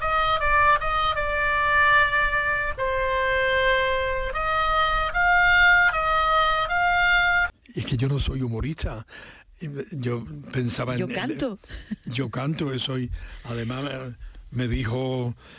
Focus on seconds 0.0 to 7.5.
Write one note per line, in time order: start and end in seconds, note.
0.00 0.39 D#5
0.39 0.79 D5
0.80 1.15 D#5
1.15 2.73 D5
2.77 4.33 C5
4.33 5.12 D#5
5.13 5.92 F5
5.92 6.68 D#5
6.68 7.47 F5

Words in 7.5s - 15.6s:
es que yo no soy humorista. Yo pensaba yo canto. yo canto, soy. Además me dijo